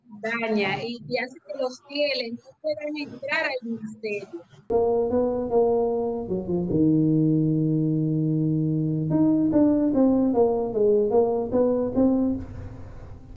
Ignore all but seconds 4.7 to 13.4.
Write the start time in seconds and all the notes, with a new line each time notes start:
4.70 A#3
5.10 B3
5.50 A#3
6.28 F#3
6.48 F3
6.70 D#3
9.10 D#4
9.52 D4
9.94 C4
10.33 A#3
10.73 G#3
11.10 A#3
11.52 B3
11.95 C4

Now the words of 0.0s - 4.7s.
daña y, hace que los fieles no puedan entrar al ministerio.